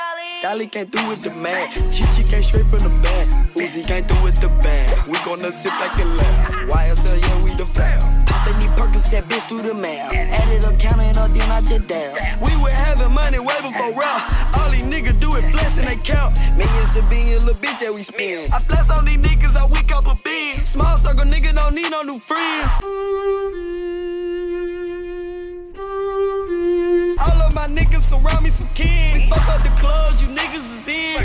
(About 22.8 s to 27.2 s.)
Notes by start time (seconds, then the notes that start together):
22.81 G4
23.52 F4
25.76 G4
26.47 F4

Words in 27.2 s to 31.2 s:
All of my niggas surround me some kin. We fuck up the clubs, you niggas is in.